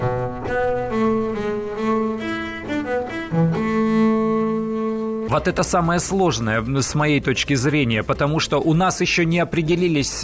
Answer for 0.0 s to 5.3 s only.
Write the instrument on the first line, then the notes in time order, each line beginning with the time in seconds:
double bass
0.00 B2
0.47 B3
0.90 A3
1.34 G#3
1.76 A3
2.20 E4
2.68 D4
2.85 B3
3.09 E4
3.31 E3
3.55 A3